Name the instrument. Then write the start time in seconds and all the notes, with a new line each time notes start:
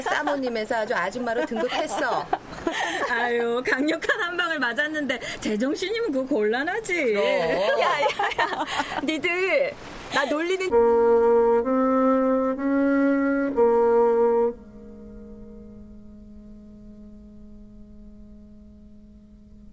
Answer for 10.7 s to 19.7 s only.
bassoon
10.70 A#3
11.63 C4
12.55 C#4
13.55 A#3
14.50 G#3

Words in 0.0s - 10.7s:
사모님에서 아주 아줌마로 등극했어. 아유, 강력한 한 방을 맞았는데 제정신이면 그거 곤란하지. 야야야, 니들 나 놀리는